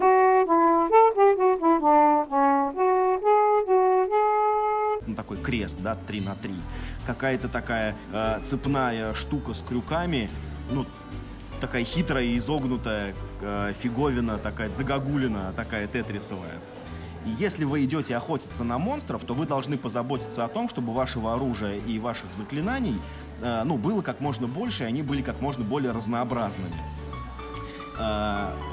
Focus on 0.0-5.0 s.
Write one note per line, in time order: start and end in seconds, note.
0.00 0.45 F#4
0.45 0.89 E4
0.89 1.12 A4
1.14 1.35 G4
1.35 1.58 F#4
1.58 1.80 E4
1.80 2.25 D4
2.27 2.72 C#4
2.73 3.19 F#4
3.21 3.63 G#4
3.63 4.07 F#4
4.07 4.98 G#4